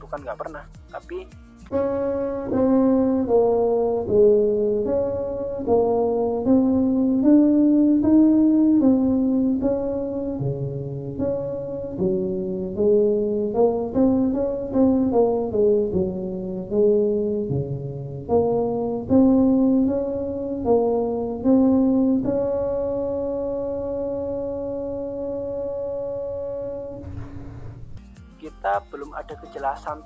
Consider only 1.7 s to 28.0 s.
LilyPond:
\new Staff \with { instrumentName = "tuba" } { \time 4/4 \tempo 4 = 76 cis'4 c'4 ais4 gis4 | cis'4 ais4 c'4 d'4 | dis'4 c'4 cis'4 cis4 | cis'4 fis4 gis4 ais8 c'8 |
cis'8 c'8 ais8 gis8 fis4 gis4 | cis4 ais4 c'4 cis'4 | ais4 c'4 cis'2~ | cis'1 | }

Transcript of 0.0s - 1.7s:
bukan nggak pernah tapi